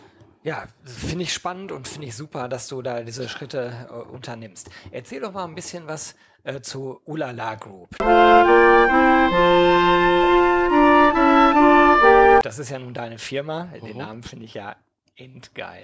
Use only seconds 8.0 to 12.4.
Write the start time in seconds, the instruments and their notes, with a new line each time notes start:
8.00 bassoon A3, clarinet F4, oboe C5, flute F5
8.44 bassoon A#3, oboe D5, flute G5
8.87 bassoon C4, clarinet E4, oboe C5
9.30 bassoon F3, clarinet F4, flute A5
10.27 bassoon F4
10.69 bassoon D4, oboe D5, flute A#5
11.10 bassoon C#4, clarinet E4, oboe E5, flute A5
11.53 bassoon D4, clarinet F4, oboe D5
12.00 bassoon A#3, clarinet G4, flute G5